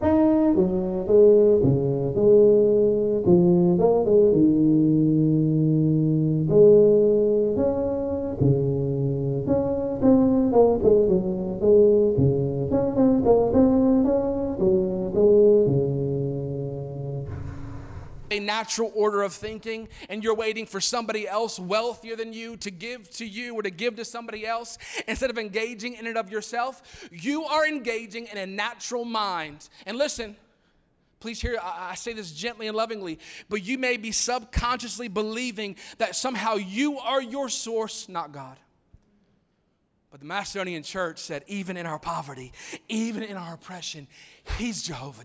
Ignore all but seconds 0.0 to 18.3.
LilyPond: \new Staff \with { instrumentName = "tuba" } { \time 4/4 \tempo 4 = 111 dis'4 fis4 gis4 cis4 | gis2 f4 ais8 gis8 | dis1 | gis2 cis'4. cis8~ |
cis4. cis'4 c'4 ais8 | gis8 fis4 gis4 cis4 cis'8 | c'8 ais8 c'4 cis'4 fis4 | gis4 cis2. | }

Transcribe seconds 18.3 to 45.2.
a natural order of thinking and you're waiting for somebody else wealthier than you to give to you or to give to somebody else instead of engaging in it of yourself, you are engaging in a natural mind. And listen, Please hear, I say this gently and lovingly, but you may be subconsciously believing that somehow you are your source, not God. But the Macedonian church said, even in our poverty, even in our oppression, He's Jehovah